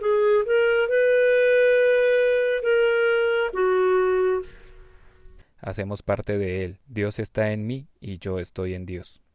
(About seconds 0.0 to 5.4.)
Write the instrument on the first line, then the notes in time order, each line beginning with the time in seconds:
clarinet
0.00 G#4
0.45 A#4
0.88 B4
2.62 A#4
3.53 F#4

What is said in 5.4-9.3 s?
hacemos parte de él. Dios está en mí y yo estoy en Dios.